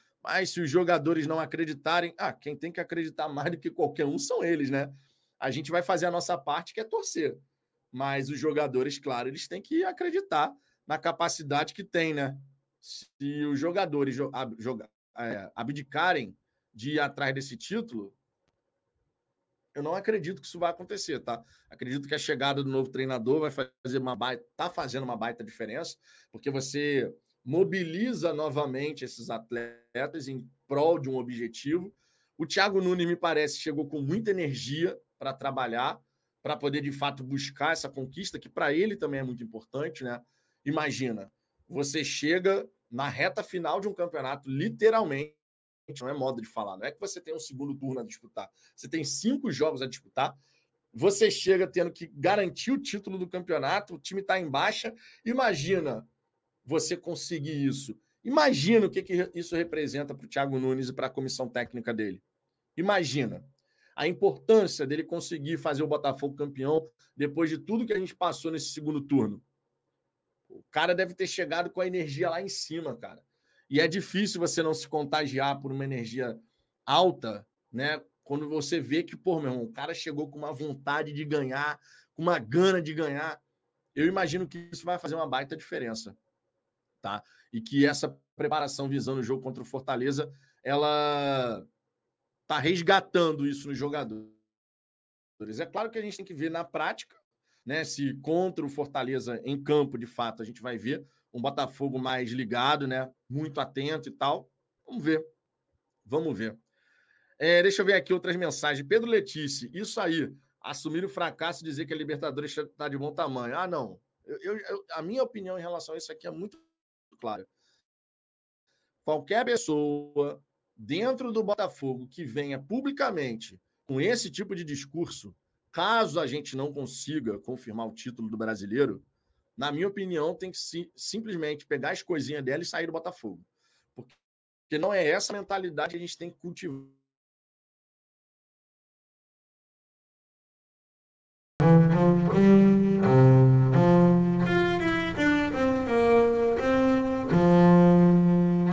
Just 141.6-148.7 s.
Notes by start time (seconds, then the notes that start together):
141.60 E3
141.92 F3
142.33 G3
143.05 C3
143.74 F3
144.46 F4
144.79 E4
145.16 D4
145.53 C4
145.87 A#3
146.58 C4
147.31 F3